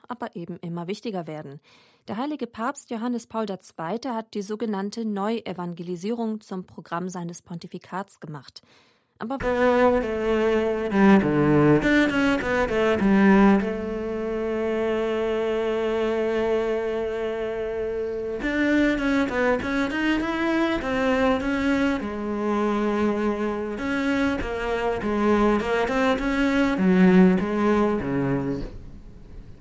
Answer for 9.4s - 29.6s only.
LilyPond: \new Staff \with { instrumentName = "cello" } { \time 4/4 \tempo 4 = 100 b4 a4. g8 d4 | d'8 cis'8 b8 a8 g4 a4~ | a1~ | a2. d'4 |
cis'8 b8 cis'8 dis'8 e'4 c'4 | cis'4 gis2. | cis'4 ais4 gis4 ais8 c'8 | cis'4 fis4 gis4 cis4 | }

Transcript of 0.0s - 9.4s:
aber eben immer wichtiger werden. Der heilige Papst Johannes Paul II. hat die sogenannte Neuevangelisierung zum Programm seines Pontifikats gemacht. Aber